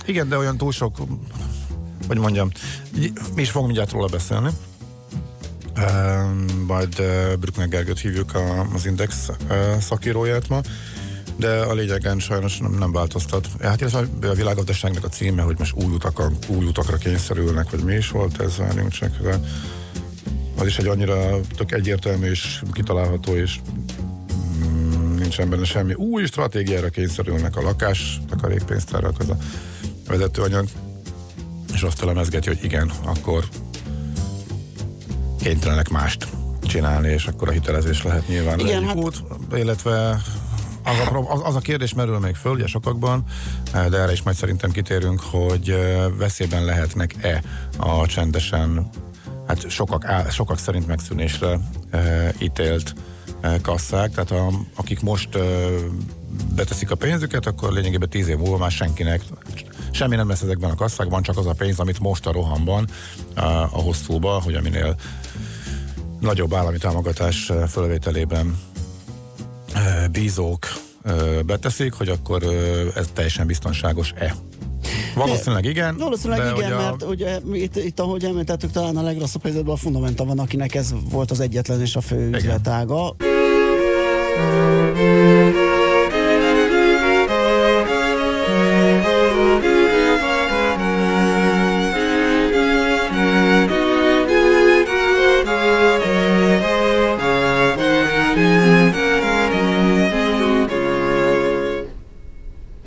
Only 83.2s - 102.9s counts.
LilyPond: <<
  \new Staff \with { instrumentName = "violin" } { \time 4/4 \tempo 4 = 103 cis''2. c''4 | cis''4 dis''8 f''16 fis''16 f''4 dis''4 | f''8 dis''2~ dis''8 f''4~ | f''4 fis''2. |
f''4 fis''4 dis''4 gis''4 | fis''4 f''4 dis''2 | f''4 fis''4 gis''4 fis''8 f''8 | dis''2 cis''2 | }
  \new Staff \with { instrumentName = "violin" } { \time 4/4 gis'4 ais'2 a'4 | ais'4 gis'4. ais'8 c''4 | cis''2 c''8 ais'8 gis'4 | cis''8 b'8 ais'2 gis'4~ |
gis'4 ais'4 fis'4 gis'4 | ais'8 c''8 cis''2 c''4 | cis''4 c''8 ais'8 gis'4 ais'4~ | ais'4 gis'8 fis'8 f'2 | }
  \new Staff \with { instrumentName = "viola" } { \time 4/4 f'2 g'4 f'4~ | f'4 dis'4 f'8 fis'8 gis'4~ | gis'4 ais'4 gis'8 fis'8 f'8 dis'8 | cis'2. dis'4 |
cis'2 dis'4 f'4 | fis'4 gis'4 ais'4 gis'4~ | gis'4 dis'4. c'8 cis'4~ | cis'4 c'4 gis2 | }
  \new Staff \with { instrumentName = "cello" } { \time 4/4 cis'4 ais4 e4 f4 | ais4 c'4 cis'4 gis4 | cis'4 fis4 gis4 cis'8 b8 | ais8 gis8 fis2 c'4 |
cis'4 fis4 b2 | ais4 gis4 fis4 gis4 | cis4 dis4 f4 ais8 gis8 | fis4 gis4 cis2 | }
>>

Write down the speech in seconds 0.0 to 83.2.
Igen, de olyan túl sok, hogy mondjam, mi is fogunk mindjárt róla beszélni. Uh, majd uh, Brückner Gergőt hívjuk a, az Index uh, szakíróját ma, de a lényegen sajnos nem, nem változtat. Hát ez a világgazdaságnak a címe, hogy most új, utakra, új utakra kényszerülnek, vagy mi is volt ez, várjunk csak. De az is egy annyira tök egyértelmű és kitalálható, és mm, nincsen benne semmi. Új stratégiára kényszerülnek a lakás, takarékpénztárak, az a vezetőanyag, és azt elemezgeti, hogy igen, akkor kénytelenek mást csinálni, és akkor a hitelezés lehet nyilván Igen, hát- út, illetve az a, az, az a kérdés merül még föl, ugye sokakban, eh, de erre is majd szerintem kitérünk, hogy eh, veszélyben lehetnek-e a csendesen, hát sokak, á- sokak szerint megszűnésre e, ítélt e, kasszák, tehát a, akik most e, beteszik a pénzüket, akkor lényegében tíz év múlva már senkinek semmi nem lesz ezekben a kasszákban, csak az a pénz, amit most a rohamban, a, hosszúba, hogy aminél nagyobb állami támogatás fölvételében bízók beteszik, hogy akkor ez teljesen biztonságos-e. Valószínűleg igen. Valószínűleg igen, ugye a- mert ugye itt, itt, ahogy említettük, talán a legrosszabb helyzetben a Fundamenta van, akinek ez volt az egyetlen és a fő üzletága.